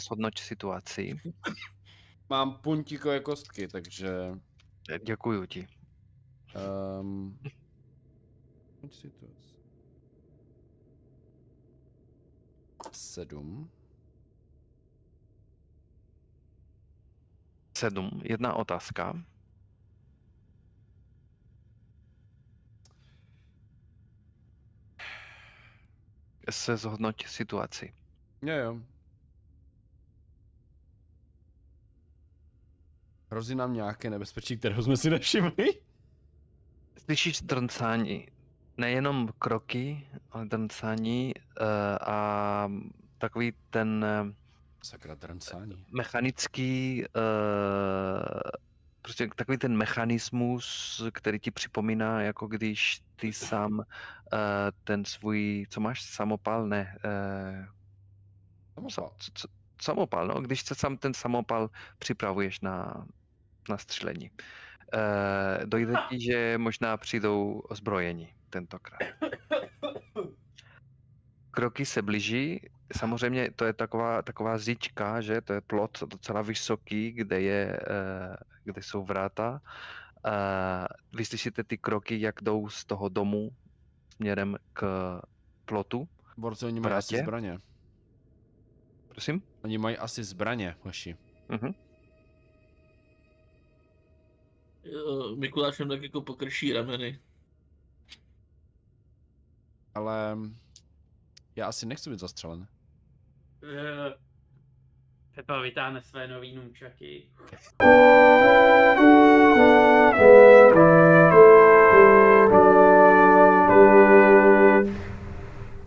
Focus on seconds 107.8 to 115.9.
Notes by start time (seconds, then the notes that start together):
107.80 B3 D4 B4 G5
108.40 C#4 E4
108.95 D4 F#4 A4 F#5
109.55 B3 D4
110.12 G#3 B3 B4 E5
110.72 E3 E4 D5
111.30 A3 A4 C5
111.91 G3
112.49 F#3 D4 D5
113.66 G3 G4 B4